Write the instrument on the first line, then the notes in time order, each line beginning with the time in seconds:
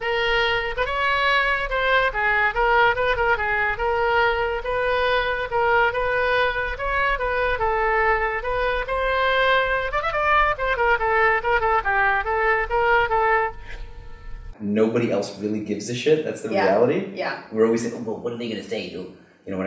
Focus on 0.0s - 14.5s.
oboe
0.00 A#4
0.76 B4
0.85 C#5
1.69 C5
2.13 G#4
2.54 A#4
2.95 B4
3.16 A#4
3.37 G#4
3.77 A#4
4.64 B4
5.50 A#4
5.93 B4
6.78 C#5
7.19 B4
7.58 A4
8.42 B4
8.87 C5
9.91 D5
10.02 E5
10.12 D5
10.58 C5
10.76 A#4
10.99 A4
11.43 A#4
11.60 A4
11.84 G4
12.24 A4
12.69 A#4
13.09 A4